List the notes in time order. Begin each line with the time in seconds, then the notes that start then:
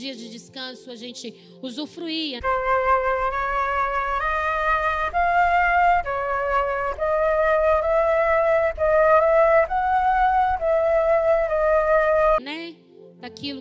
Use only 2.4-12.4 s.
2.42 C5
3.31 C#5
4.19 D#5
5.12 F5
6.04 C#5
6.97 D#5
7.81 E5
8.77 D#5
9.20 E5
9.68 F#5
10.59 E5
11.48 D#5